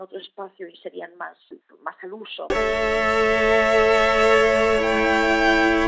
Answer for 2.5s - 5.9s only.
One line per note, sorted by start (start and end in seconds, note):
2.50 5.88 A3
2.50 4.77 A4
2.50 5.88 C#5
2.50 4.80 E5
4.77 5.88 E4
4.77 5.88 G5